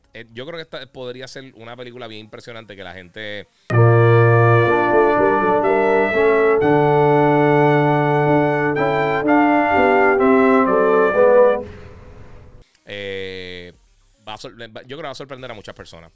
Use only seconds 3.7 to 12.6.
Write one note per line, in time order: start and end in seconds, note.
3.70 4.65 A#2
3.70 4.69 A#3
3.70 5.15 F4
3.70 5.62 D5
4.65 4.89 A#3
4.65 6.13 D4
4.91 5.15 A3
5.18 5.40 G3
5.18 5.40 A#4
5.40 5.61 F#3
5.40 5.64 A4
5.61 6.09 G3
5.61 6.10 A#4
5.61 6.58 E5
6.10 6.60 A3
6.10 6.61 C#4
6.10 9.70 A4
6.60 8.26 D3
6.60 8.76 D4
6.60 8.75 F#5
8.26 8.74 D4
8.75 9.22 C#4
8.75 9.24 E4
8.75 9.23 G5
9.22 9.70 D4
9.22 10.17 D4
9.22 10.19 F5
9.70 10.20 B3
9.70 10.66 G4
10.17 11.13 C4
10.17 10.66 C4
10.17 10.66 E5
10.66 11.13 F#3
10.66 11.14 A4
10.66 11.62 D5
11.13 11.61 G#3
11.13 11.62 B3
11.13 11.62 B4